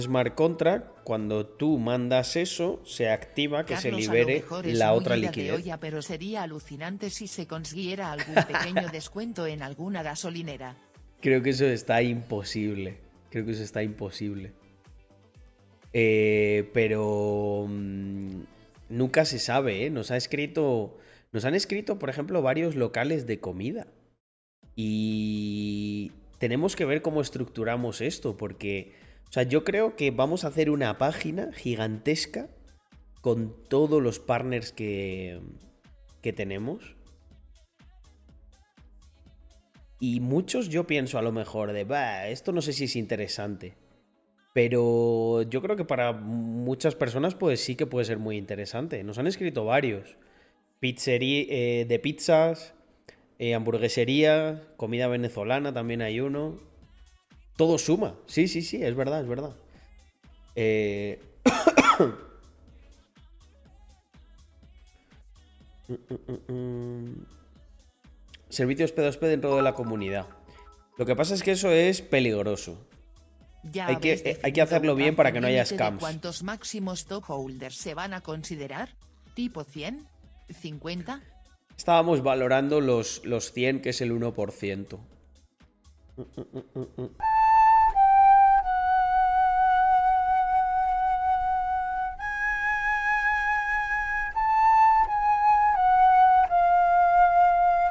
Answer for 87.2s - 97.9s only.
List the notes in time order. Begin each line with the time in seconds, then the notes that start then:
87.20 A5
87.94 G5
88.60 F#5
92.17 G#5
94.34 A5
95.07 G#5
95.75 F#5
96.48 F5